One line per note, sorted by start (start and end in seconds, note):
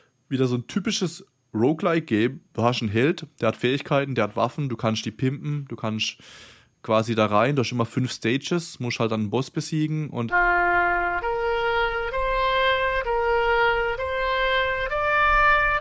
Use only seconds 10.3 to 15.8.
10.30 11.21 F4
11.21 12.12 A#4
12.12 13.04 C5
13.05 13.97 A#4
13.98 14.89 C5
14.89 15.81 D5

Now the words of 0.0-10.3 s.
wieder so ein typisches Roguelike-Game. Du hast einen Held, der hat Fähigkeiten, der hat Waffen, du kannst die pimpen, du kannst quasi da rein, du hast immer fünf Stages, musst halt dann einen Boss besiegen und